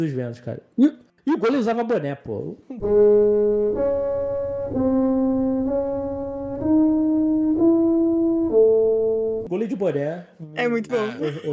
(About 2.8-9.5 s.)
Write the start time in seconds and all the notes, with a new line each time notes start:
2.81 G#3
3.74 C#4
4.74 C4
5.65 C#4
6.61 D#4
7.58 E4
8.49 A3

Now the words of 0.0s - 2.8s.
dos Ventos, cara. E, o- e o goleiro usava boné, pô. Um